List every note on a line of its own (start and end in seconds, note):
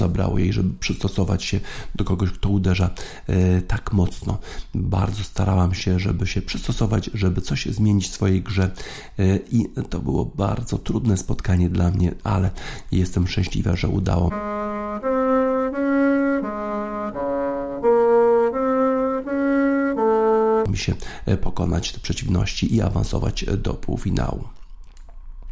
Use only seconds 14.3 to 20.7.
14.30 15.01 G#3
15.01 15.71 C4
15.71 16.41 C#4
16.41 17.12 G#3
17.12 17.81 C#3
17.81 18.51 A#3
18.51 19.22 C4
19.25 19.95 C#4
19.95 20.66 A3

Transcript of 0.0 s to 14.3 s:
zabrało jej, żeby przystosować się do kogoś, kto uderza e, tak mocno. Bardzo starałam się, żeby się przystosować, żeby coś zmienić w swojej grze e, i to było bardzo trudne spotkanie dla mnie, ale jestem szczęśliwa, że udało